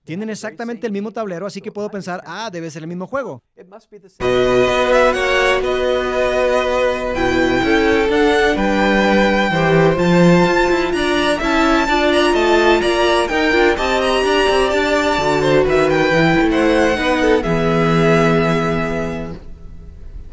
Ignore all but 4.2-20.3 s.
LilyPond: <<
  \new Staff \with { instrumentName = "violin" } { \time 4/4 \tempo 4 = 127 dis''4. e''8 fis''4 dis''4~ | dis''2~ dis''16 g''4.~ g''16~ | g''16 fis''4 g''2~ g''8.~ | g''16 a''2 ais''4 a''8.~ |
a''8. ais''8 a''4 ais''4 g''8.~ | g''16 a''8 ais''4. a''4.~ a''16~ | a''16 e''8 g''4~ g''16 fis''2 | e''1 | }
  \new Staff \with { instrumentName = "violin" } { \time 4/4 b'2 cis''4 b'4~ | b'2.~ b'16 a'8.~ | a'4~ a'16 b'2 c''8.~ | c''2~ c''16 d''4 e''8.~ |
e''16 d''4 dis''4 d''4 ais'8.~ | ais'16 dis''4 d''2~ d''8 c''16~ | c''16 b'4.~ b'16 c''4 b'8 a'8 | gis'1 | }
  \new Staff \with { instrumentName = "viola" } { \time 4/4 fis'1~ | fis'2~ fis'16 e'4.~ e'16~ | e'16 d'2. g'8.~ | g'16 f'2. e'8.~ |
e'16 f'2. dis'8 f'16~ | f'16 g'2. fis'8.~ | fis'4~ fis'16 e'4.~ e'16 dis'4 | b1 | }
  \new Staff \with { instrumentName = "cello" } { \time 4/4 b,4 b4 ais4 b4~ | b2~ b16 b,4 cis'8.~ | cis'16 d'4 g2 e8.~ | e16 f4 f'8 e'8 d'4 cis'8.~ |
cis'16 d'4 a4 ais4 dis'8 d'16~ | d'16 c'4 d'8 c'8 d'4 d8.~ | d16 dis4 e8 a4~ a16 b4 | e1 | }
>>